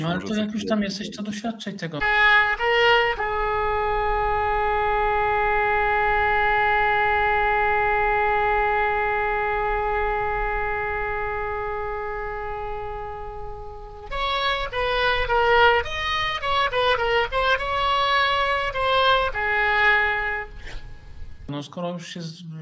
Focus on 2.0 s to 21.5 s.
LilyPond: \new Staff \with { instrumentName = "oboe" } { \time 4/4 \tempo 4 = 104 gis'4 ais'4 gis'2~ | gis'1~ | gis'1~ | gis'1~ |
gis'1~ | gis'4 cis''4 b'4 ais'4 | dis''4 cis''8 b'8 ais'8 c''8 cis''4~ | cis''4 c''4 gis'2 | }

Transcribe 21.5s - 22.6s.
No skoro już się z